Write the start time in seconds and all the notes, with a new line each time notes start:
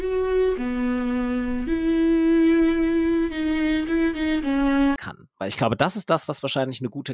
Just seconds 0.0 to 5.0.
0.00 F#4
0.57 B3
1.67 E4
3.31 D#4
3.87 E4
4.14 D#4
4.42 C#4